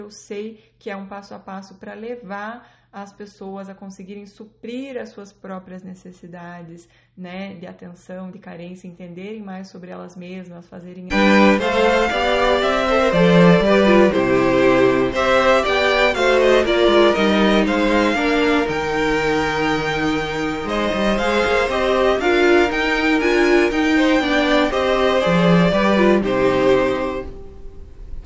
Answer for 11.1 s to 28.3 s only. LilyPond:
<<
  \new Staff \with { instrumentName = "violin" } { \time 4/4 \tempo 4 = 119 g''4 f''2 e''4 | d''2 c''2 | e''4 g''4 f''8 dis''8 d''4 | dis''4 f''2 g''4~ |
g''2. dis''4 | f''4 dis''4 f''4 g''4 | gis''4 g''2 dis''4 | d''2 c''2 | }
  \new Staff \with { instrumentName = "violin" } { \time 4/4 b'4 c''4 d''4. c''8~ | c''4 b'4 g'2 | c''4 d''4 c''4 ais'4~ | ais'4 c''4 ais'2~ |
ais'2. c''4~ | c''2 ais'2~ | ais'4. c''8 d''4 c''4~ | c''4 b'4 g'2 | }
  \new Staff \with { instrumentName = "viola" } { \time 4/4 d'4 a'4 g'4. a'16 ais'16 | a'4 g'8 f'8 e'2 | g'2 fis'4 f'4 | dis'2 d'4 dis'4~ |
dis'1 | gis'4 g'4 f'4 dis'4 | f'4 dis'4 d'4 g'4 | gis'4 g'8 f'8 dis'2 | }
  \new Staff \with { instrumentName = "cello" } { \time 4/4 g4 a4 b4 c'4 | f4 g4 c2 | c'4 b4 a4 ais8 gis8 | g4 gis4 ais4 dis4~ |
dis2. gis8 g8 | gis8 ais8 c'4 d'4 dis'4 | d'4 dis'4 b4 c'4 | f4 g4 c2 | }
>>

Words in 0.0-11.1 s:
eu sei que é um passo a passo para levar as pessoas a conseguirem suprir as suas próprias necessidades, né, de atenção, de carência, entenderem mais sobre elas mesmas, fazerem